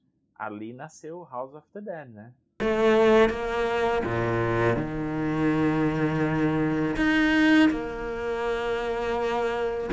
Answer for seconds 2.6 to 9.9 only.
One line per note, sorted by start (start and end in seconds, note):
2.60 3.29 A3
3.29 4.02 A#3
4.04 4.76 A#2
4.76 6.96 D#3
6.96 7.69 D#4
7.70 9.89 A#3